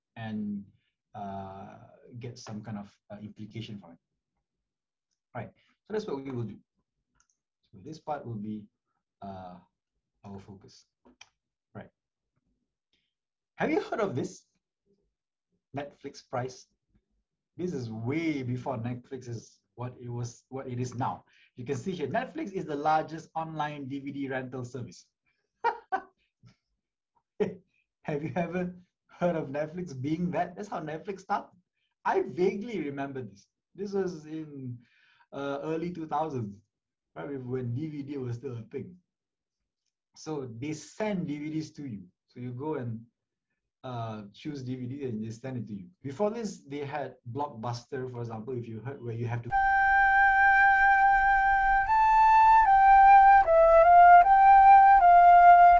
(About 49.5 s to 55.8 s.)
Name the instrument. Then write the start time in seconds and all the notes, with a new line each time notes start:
flute
49.50 G5
51.86 A5
52.65 G5
53.45 E5
53.83 F5
54.23 G5
55.00 F5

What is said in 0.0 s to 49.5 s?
and get some kind of uh, implication from it. Right. So that's what we will do. So this part will be uh, our focus. Right. Have you heard of this? Netflix Prize. This is way before Netflix is what it was, what it is now. You can see here, Netflix is the largest online DVD rental service. Have you ever heard of Netflix being that? That's how Netflix started. I vaguely remember this. This was in uh, early 2000s, right? When DVD was still a thing. So they send DVDs to you. So you go and uh, choose DVD and they send it to you. Before this, they had Blockbuster, for example, if you heard where you have to